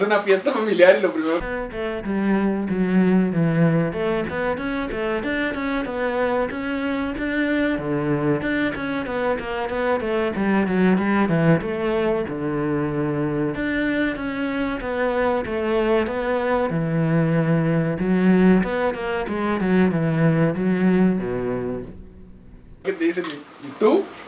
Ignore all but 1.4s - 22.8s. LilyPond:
\new Staff \with { instrumentName = "cello" } { \time 4/4 \tempo 4 = 94 b8 a8 g4 fis4 e4 | a8 b8 cis'8 a8 d'8 cis'8 b4 | cis'4 d'4 d4 d'8 cis'8 | b8 ais8 b8 a8 g8 fis8 g8 e8 |
a4 d2 d'4 | cis'4 b4 a4 b4 | e2 fis4 b8 ais8 | gis8 fis8 e4 fis4 b,4 | }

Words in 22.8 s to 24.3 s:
que te dicen, ¿y tú?